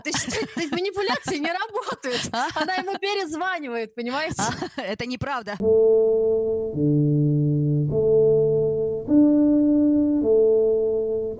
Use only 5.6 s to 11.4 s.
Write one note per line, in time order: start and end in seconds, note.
5.60 6.73 A3
6.73 7.88 D3
7.90 9.06 A3
9.07 10.22 D4
10.22 11.37 A3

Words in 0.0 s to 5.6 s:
То есть манипуляции не работают. Она ему перезванивает, понимаете? А, это неправда.